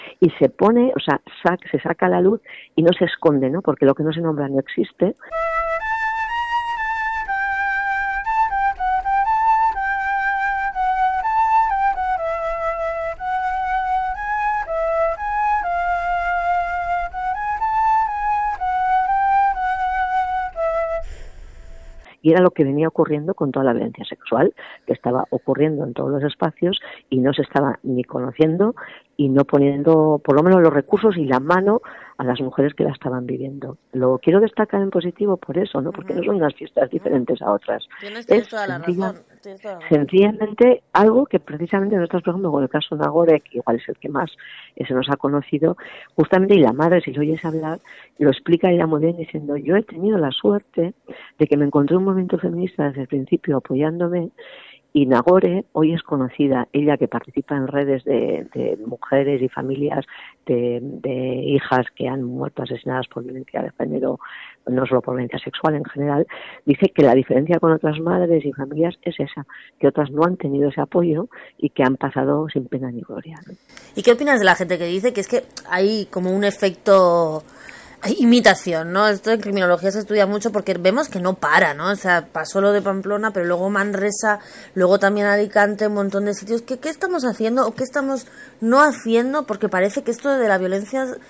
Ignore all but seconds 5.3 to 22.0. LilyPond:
\new Staff \with { instrumentName = "flute" } { \time 4/4 \tempo 4 = 122 e''4 a''4 ais''4 a''4 | g''2 a''8 g''8 fis''8 g''8 | a''4 g''2 fis''4 | a''4 g''8 fis''8 e''2 |
fis''2 gis''4 e''4 | gis''4 f''2. | fis''8 gis''8 a''4 gis''4 fis''4 | g''4 fis''2 e''4 | }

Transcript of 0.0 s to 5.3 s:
y se pone, o sea, se saca a la luz y no se esconde, ¿no? Porque lo que no se nombra no existe